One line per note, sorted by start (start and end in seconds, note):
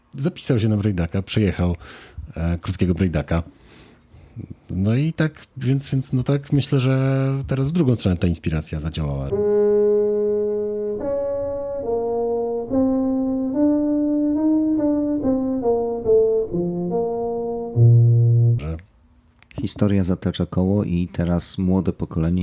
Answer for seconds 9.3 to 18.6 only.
9.30 10.99 G#3
10.99 11.83 C#4
11.83 12.67 A#3
12.70 13.53 C4
13.53 14.35 D4
14.35 14.77 D#4
14.78 15.20 D4
15.22 15.61 C4
15.61 16.04 A#3
16.04 16.46 A3
16.52 16.89 F3
16.89 17.74 A#3
17.75 18.58 A#2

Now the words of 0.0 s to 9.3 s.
zapisał się na breakdaka, przejechał e, krótkiego breakdaka. No i tak, więc, więc no tak myślę, że teraz w drugą stronę ta inspiracja zadziałała,